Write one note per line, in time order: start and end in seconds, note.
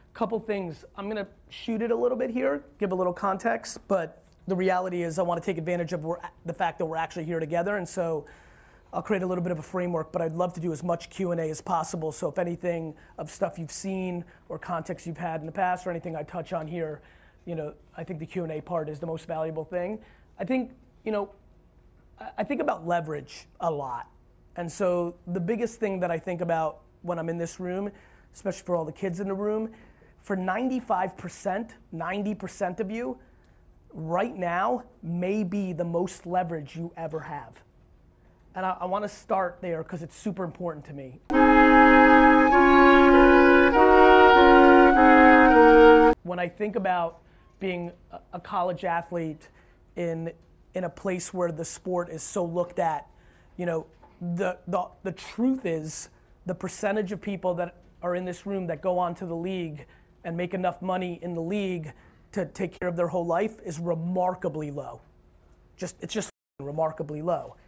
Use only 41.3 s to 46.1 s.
41.30 42.51 C4
41.30 42.50 D#4
41.30 42.51 G#4
41.30 43.72 G#5
42.51 43.73 C#4
42.51 43.71 F4
42.51 43.10 C#5
43.13 43.72 B4
43.72 44.33 D#4
43.72 44.33 F#4
43.72 44.92 A#4
43.72 46.12 F#5
44.33 44.94 C#4
44.33 44.93 F4
44.93 45.52 C4
44.93 46.13 D#4
44.93 45.49 G#4
45.49 46.13 A#3
45.49 46.09 A#4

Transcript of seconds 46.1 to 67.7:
When I think about being a, a college athlete in, in a place where the sport is so looked at, you know, the, the, the truth is the percentage of people that are in this room that go on to the league and make enough money in the league to take care of their whole life is remarkably low. Just it's just remarkably low.